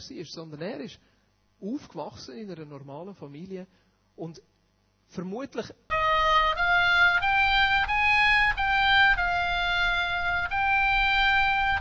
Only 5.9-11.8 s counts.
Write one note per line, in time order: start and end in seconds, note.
5.90 6.56 D#5
6.56 7.21 F5
7.21 7.87 G5
7.87 8.53 G#5
8.56 9.17 G5
9.17 10.49 F5
10.50 11.81 G5